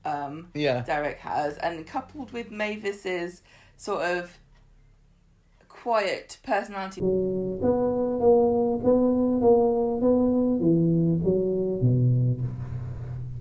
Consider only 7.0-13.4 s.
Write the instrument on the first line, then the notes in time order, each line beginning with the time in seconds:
tuba
7.00 F#3
7.62 B3
8.20 A#3
8.83 B3
9.41 A#3
10.01 B3
10.60 E3
11.24 F#3
11.81 B2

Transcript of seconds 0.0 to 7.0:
um, Yeah. Derek has, and coupled with Mavis's sort of quiet personality,